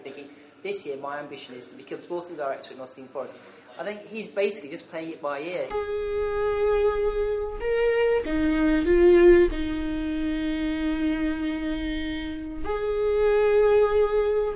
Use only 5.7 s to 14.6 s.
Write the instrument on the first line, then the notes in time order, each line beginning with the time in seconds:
viola
5.70 G#4
7.60 A#4
8.25 D#4
8.85 F4
9.51 D#4
12.64 G#4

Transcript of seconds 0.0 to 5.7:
thinking this year my ambition is to become sporting director at Nottingham Forest. I think he's basically just playing it by ear.